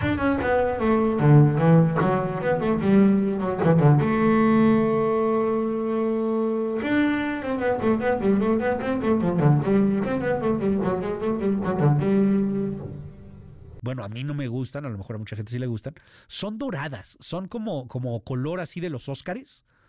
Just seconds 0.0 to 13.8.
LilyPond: \new Staff \with { instrumentName = "double bass" } { \time 4/4 \tempo 4 = 150 d'8 cis'8 b4 a4 d4 | e4 fis4 b8 a8 g4~ | g8 fis8 e8 d8 a2~ | a1~ |
a4 d'4. c'8 b8 a8 | b8 g8 a8 b8 c'8 a8 f8 d8 | g4 c'8 b8 a8 g8 fis8 gis8 | a8 g8 fis8 d8 g2 | }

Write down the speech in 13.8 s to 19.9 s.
Bueno, a mí no me gustan, a lo mejor a mucha gente sí le gustan. Son doradas, son como, como color así de los Óscares,